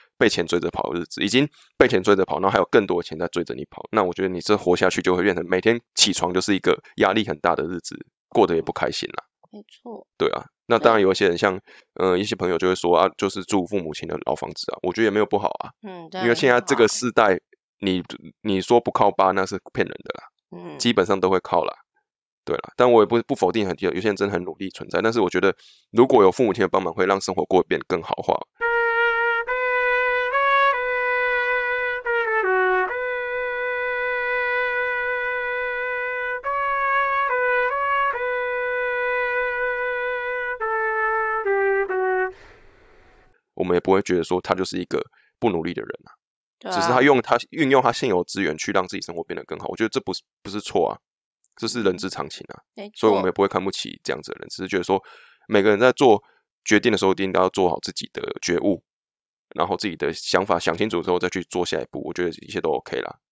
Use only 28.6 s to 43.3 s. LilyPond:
\new Staff \with { instrumentName = "trumpet" } { \time 4/4 \tempo 4 = 140 ais'2 b'2 | cis''4 b'2. | ais'8 a'8 fis'4 b'2~ | b'1~ |
b'2~ b'16 cis''4.~ cis''16~ | cis''16 b'4 cis''4 b'4.~ b'16~ | b'1 | a'2 g'4 fis'4 | }